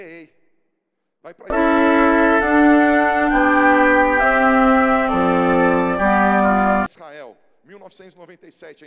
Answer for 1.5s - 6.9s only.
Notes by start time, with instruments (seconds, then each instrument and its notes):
1.50 bassoon C#4, clarinet E4, oboe A4, flute E5
2.40 bassoon D4, clarinet D4, flute F#5
3.29 bassoon B3, oboe G4, flute G5
4.19 clarinet C4, bassoon C4, flute E5
5.08 bassoon F3, oboe A4, flute D5
5.97 bassoon G3, clarinet B3, oboe G4
6.42 oboe F4